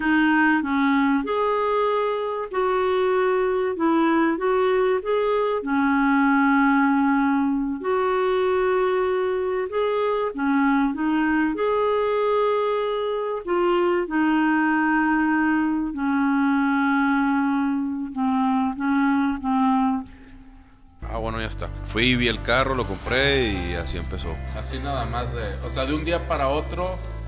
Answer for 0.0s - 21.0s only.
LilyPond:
\new Staff \with { instrumentName = "clarinet" } { \time 4/4 \tempo 4 = 96 dis'4 cis'4 gis'2 | fis'2 e'4 fis'4 | gis'4 cis'2.~ | cis'8 fis'2. gis'8~ |
gis'8 cis'4 dis'4 gis'4.~ | gis'4. f'4 dis'4.~ | dis'4. cis'2~ cis'8~ | cis'4 c'4 cis'4 c'4 | }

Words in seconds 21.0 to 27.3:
ah, bueno, ya está. Fui, vi el carro, lo compré y así empezó. Así nada más de, o sea, de un día para otro